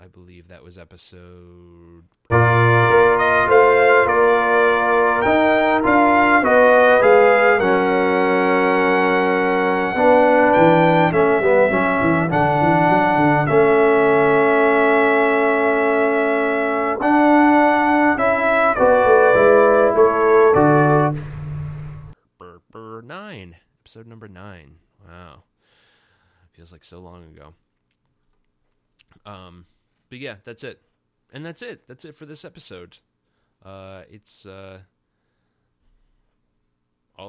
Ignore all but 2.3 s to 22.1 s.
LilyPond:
<<
  \new Staff \with { instrumentName = "trumpet" } { \time 4/4 \tempo 4 = 102 d''4. dis''8 f''4 d''4~ | d''4 g''4 f''4 dis''4 | f''4 fis''2.~ | fis''2 g''4 e''4~ |
e''4 fis''2 e''4~ | e''1~ | e''4 fis''2 e''4 | d''2 cis''4 d''4 | }
  \new Staff \with { instrumentName = "horn" } { \time 4/4 ais'2 c''4 ais'4~ | ais'2. b'4~ | b'4 ais'2.~ | ais'4 b'2 a'4~ |
a'1~ | a'1~ | a'1 | b'2 a'2 | }
  \new Staff \with { instrumentName = "trombone" } { \time 4/4 f'1~ | f'4 dis'4 f'4 fis'4 | gis'4 cis'2.~ | cis'4 d'2 cis'8 b8 |
cis'4 d'2 cis'4~ | cis'1~ | cis'4 d'2 e'4 | fis'4 e'2 fis'4 | }
  \new Staff \with { instrumentName = "tuba" } { \time 4/4 ais,4 ais4 a4 ais4~ | ais4 dis'4 d'4 b4 | gis4 fis2.~ | fis4 b4 e4 a8 g8 |
fis8 e8 d8 e8 fis8 d8 a4~ | a1~ | a4 d'2 cis'4 | b8 a8 gis4 a4 d4 | }
>>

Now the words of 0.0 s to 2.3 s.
I believe that was episode